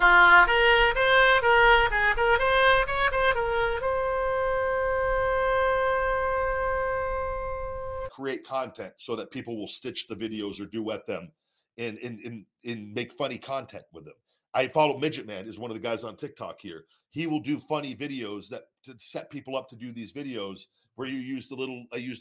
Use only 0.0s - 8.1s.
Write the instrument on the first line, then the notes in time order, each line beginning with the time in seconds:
oboe
0.00 F4
0.46 A#4
0.95 C5
1.42 A#4
1.90 G#4
2.17 A#4
2.39 C5
2.86 C#5
3.11 C5
3.34 A#4
3.81 C5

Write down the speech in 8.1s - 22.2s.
create content so that people will stitch the videos or duet them and and and, and make funny content with them. I follow Midget Man is one of the guys on TikTok here. He will do funny videos that to set people up to do these videos where you use the little I use